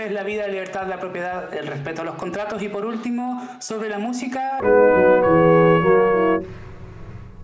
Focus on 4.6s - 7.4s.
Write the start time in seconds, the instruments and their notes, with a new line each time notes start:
4.60 tuba G#3, trombone B3, horn D#4, trumpet B4
4.94 tuba F#3
5.22 tuba E3, horn G#4, trumpet C#5
5.80 tuba F#3, trombone A#3, horn F#4
6.14 horn E4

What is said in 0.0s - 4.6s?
es la vida, la libertad, la propiedad, el respeto a los contratos y por último, sobre la música,